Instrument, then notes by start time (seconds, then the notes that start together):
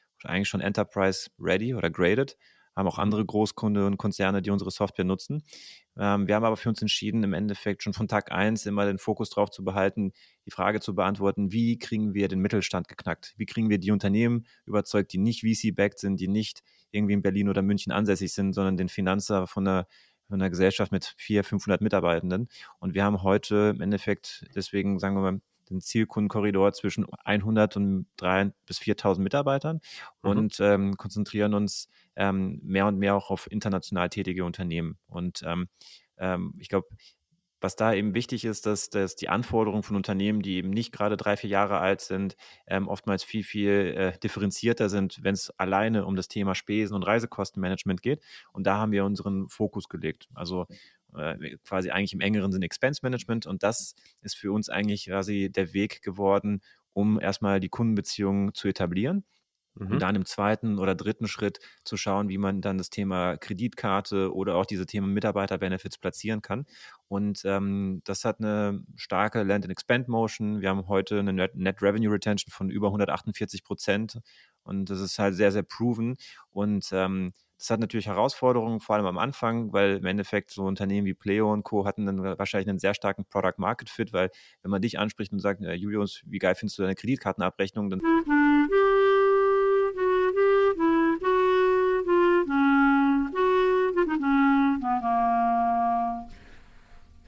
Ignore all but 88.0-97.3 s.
clarinet
88.00 E4
88.26 D4
88.68 G4
89.93 F#4
90.32 G4
90.75 E4
91.21 F#4
92.04 F4
92.45 C#4
93.32 F#4
93.93 F4
94.06 D#4
94.19 C#4
94.79 B3
95.00 A#3